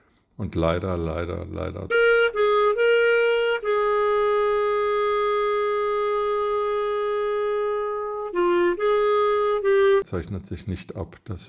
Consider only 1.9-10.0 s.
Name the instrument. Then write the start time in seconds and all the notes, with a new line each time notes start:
clarinet
1.90 A#4
2.33 G#4
2.75 A#4
3.62 G#4
8.33 F4
8.76 G#4
9.61 G4